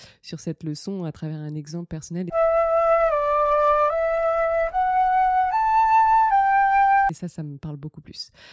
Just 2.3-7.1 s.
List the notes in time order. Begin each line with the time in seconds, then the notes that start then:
2.30 E5
3.10 D5
3.89 E5
4.71 F#5
5.51 A5
6.30 G5